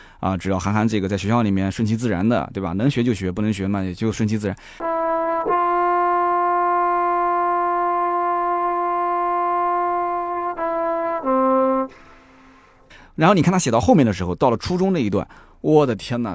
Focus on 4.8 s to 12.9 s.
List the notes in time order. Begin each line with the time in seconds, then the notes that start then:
4.80 E4
5.47 F4
10.56 E4
11.23 C4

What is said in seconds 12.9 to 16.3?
然后你看他写到后面的时候，到了初中那一段。我的天哪！